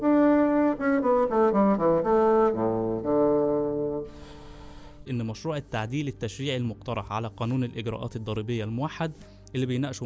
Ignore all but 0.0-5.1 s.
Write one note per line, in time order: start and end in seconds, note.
0.00 0.76 D4
0.78 1.01 C#4
1.01 1.26 B3
1.29 1.52 A3
1.52 1.77 G3
1.77 2.02 E3
2.03 2.52 A3
2.52 3.02 A2
3.02 4.03 D3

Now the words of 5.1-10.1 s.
إن مشروع التعديل التشريعي المقترح على قانون الإجراءات الضريبية الموحد اللي بيناقشه